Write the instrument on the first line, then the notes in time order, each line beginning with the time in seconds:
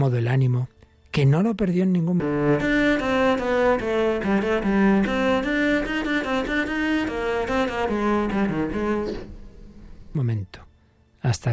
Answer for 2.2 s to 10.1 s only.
cello
2.20 D3
2.60 D4
2.99 C4
3.38 B3
3.80 A3
4.24 G3
4.42 A3
4.63 G3
5.06 C4
5.43 D4
5.85 D#4
6.05 D4
6.24 C4
6.47 D4
6.67 D#4
7.07 A#3
7.48 C4
7.68 A#3
7.88 G#3
8.31 G3
8.49 D#3
8.72 G#3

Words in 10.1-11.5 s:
momento, hasta